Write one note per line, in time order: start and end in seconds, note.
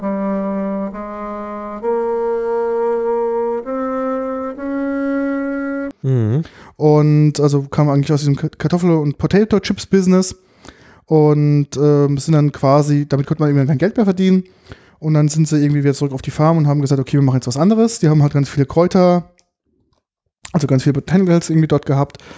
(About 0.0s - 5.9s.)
0.00 0.91 G3
0.92 1.81 G#3
1.81 3.63 A#3
3.64 4.55 C4
4.56 5.91 C#4